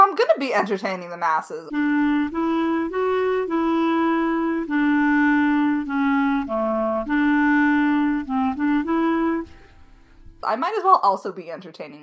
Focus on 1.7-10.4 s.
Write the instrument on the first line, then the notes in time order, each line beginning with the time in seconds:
clarinet
1.70 D4
2.31 E4
2.90 F#4
3.47 E4
4.67 D4
5.86 C#4
6.46 A3
7.06 D4
8.25 C4
8.55 D4
8.84 E4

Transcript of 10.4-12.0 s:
I might as well also be entertaining